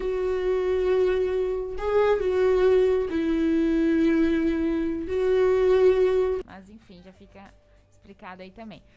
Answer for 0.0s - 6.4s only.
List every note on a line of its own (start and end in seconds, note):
0.00 1.76 F#4
1.78 2.20 G#4
2.20 3.08 F#4
3.09 5.07 E4
5.07 6.40 F#4